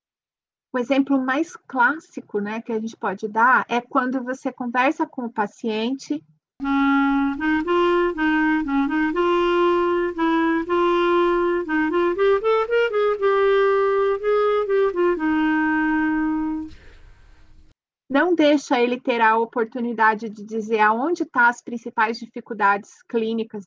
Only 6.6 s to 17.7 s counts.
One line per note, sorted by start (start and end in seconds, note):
6.60 7.36 C#4
7.37 7.62 D#4
7.64 8.14 F4
8.14 8.64 D#4
8.64 8.87 C#4
8.87 9.12 D#4
9.12 10.13 F4
10.14 10.65 E4
10.66 11.65 F4
11.65 11.90 D#4
11.90 12.15 F4
12.16 12.41 G4
12.41 12.66 A4
12.68 12.90 A#4
12.90 13.15 G#4
13.19 14.19 G4
14.19 14.66 G#4
14.66 14.91 G4
14.93 15.16 F4
15.16 16.67 D#4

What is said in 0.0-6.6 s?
o exemplo mais clássico, né, que a gente pode dar é quando você conversa com o paciente